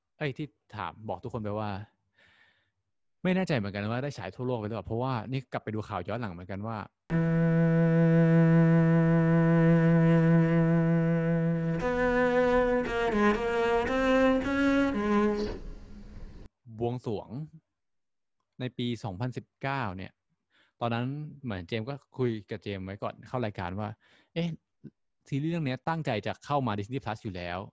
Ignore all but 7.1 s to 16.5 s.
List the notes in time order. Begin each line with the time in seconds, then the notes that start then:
7.10 E3
11.80 B3
12.86 A#3
13.12 G#3
13.35 A#3
13.88 C4
14.44 C#4
14.93 G#3